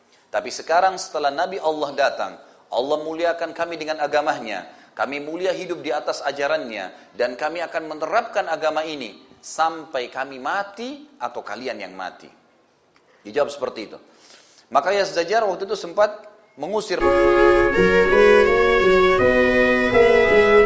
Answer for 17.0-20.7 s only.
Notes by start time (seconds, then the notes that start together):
17.00 C#4 F4 G#4 C#5
17.73 F#3 F#4 A#4
18.11 G#3 B4
18.45 A#3 C#5
18.81 F#3
19.17 B3 B4 D#5
19.90 A#3 G#4 E5
20.29 G#3